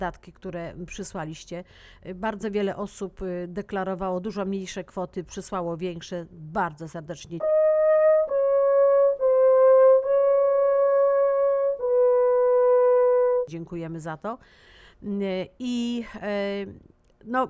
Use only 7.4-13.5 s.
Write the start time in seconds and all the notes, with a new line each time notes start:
7.40 D#5
8.28 C#5
9.19 C5
10.02 C#5
11.79 B4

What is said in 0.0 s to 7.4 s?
datki, które przysłaliście. E, Bardzo wiele osób deklarowało dużo mniejsze kwoty, przysłało większe. Bardzo serdecznie